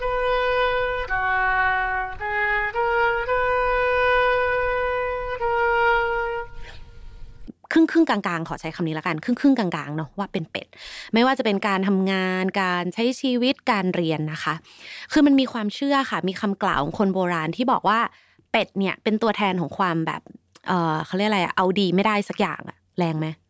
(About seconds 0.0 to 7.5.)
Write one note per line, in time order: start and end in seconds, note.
0.00 1.07 B4
1.08 2.15 F#4
2.19 2.73 G#4
2.73 3.26 A#4
3.26 5.39 B4
5.39 6.46 A#4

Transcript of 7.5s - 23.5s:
ครึ่งครึ่งกลางๆ ขอใช้คำนี้ละกันครึ่งครึ่งกลางๆเนาะว่าเป็นเป็ดไม่ว่าจะเป็นการทำงานการใช้ชีวิตการเรียนนะคะคือมันมีความเชื่อค่ะ มีคำกล่าวของคนโบราณที่บอกว่าเป็ดเนี่ยเป็นตัวแทนของความแบบเออเขาเรียกอะไรเอาดีไม่ได้สักอย่างอะแรงไหม